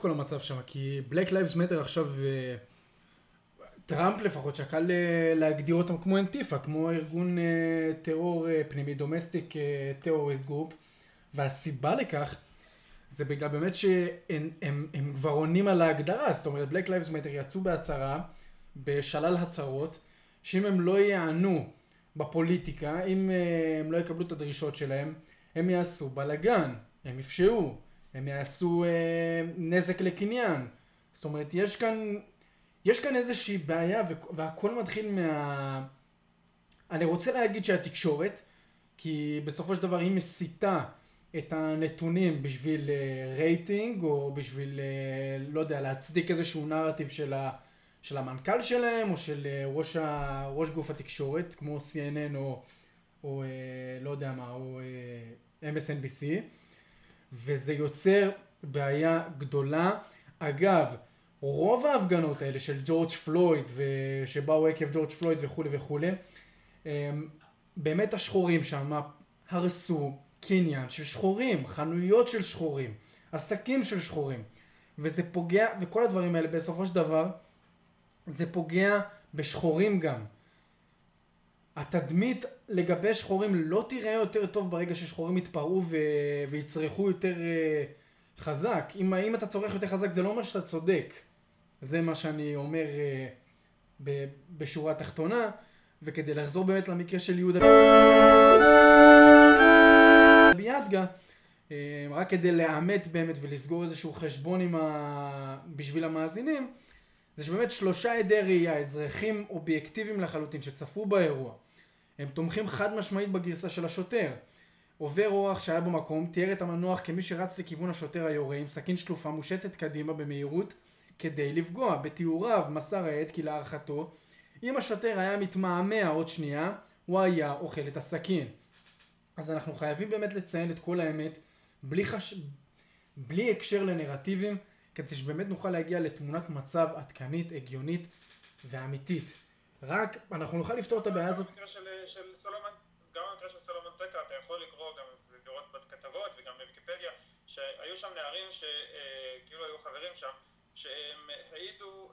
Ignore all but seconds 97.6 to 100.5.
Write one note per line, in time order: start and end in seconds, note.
97.60 98.60 A3
97.60 98.57 C#4
97.60 100.53 A4
97.60 98.59 E5
98.58 99.56 D4
98.58 99.57 F#5
99.56 100.53 C#4
99.56 100.53 E4
99.56 100.53 G5